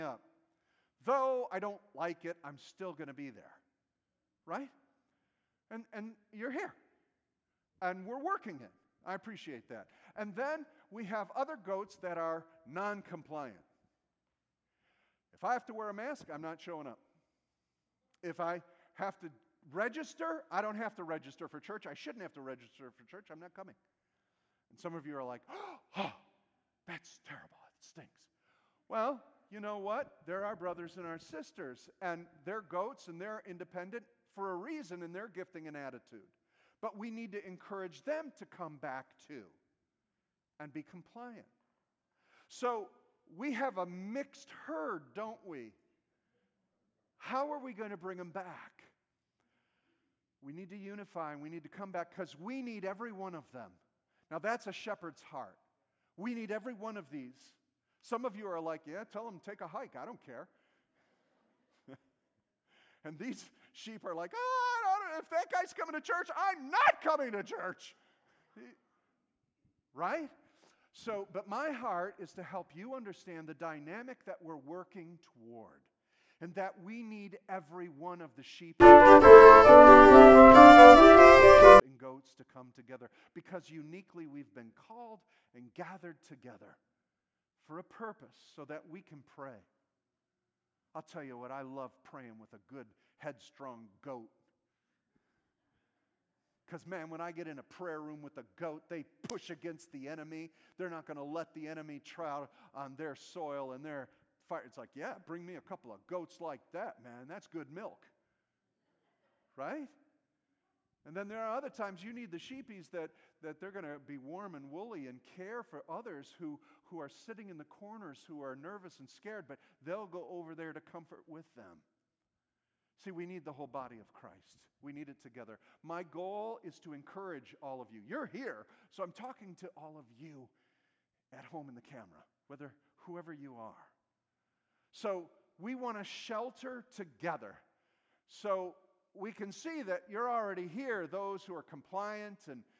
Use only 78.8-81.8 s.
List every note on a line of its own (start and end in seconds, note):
78.80 79.22 D4
78.80 79.24 D4
78.80 79.02 F4
78.80 78.99 A4
78.99 79.21 G4
78.99 79.21 B4
79.21 79.68 A3
79.21 79.65 E4
79.21 79.86 A4
79.21 79.63 C5
79.63 80.09 B3
79.63 80.32 D4
79.63 80.07 D5
79.86 80.50 G4
80.09 80.52 C4
80.09 80.54 E5
80.32 80.75 C4
80.54 80.96 D4
80.54 81.17 D5
80.54 80.95 F5
80.75 80.97 B3
80.95 81.15 E4
80.95 81.62 G4
80.95 81.39 E5
81.15 81.37 F4
81.15 81.60 C5
81.40 81.60 G4
81.40 81.80 D5
81.60 81.80 G3
81.60 81.80 F4
81.60 81.80 B4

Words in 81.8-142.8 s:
and goats to come together because uniquely we've been called and gathered together for a purpose so that we can pray. I'll tell you what, I love praying with a good, headstrong goat. Because, man, when I get in a prayer room with a goat, they push against the enemy. They're not going to let the enemy trowel on their soil and their fire. It's like, yeah, bring me a couple of goats like that, man. That's good milk right? And then there are other times you need the sheepies that, that they're going to be warm and woolly and care for others who, who are sitting in the corners who are nervous and scared, but they'll go over there to comfort with them. See, we need the whole body of Christ. We need it together. My goal is to encourage all of you. You're here, so I'm talking to all of you at home in the camera, whether whoever you are. So we want to shelter together. So we can see that you're already here, those who are compliant and,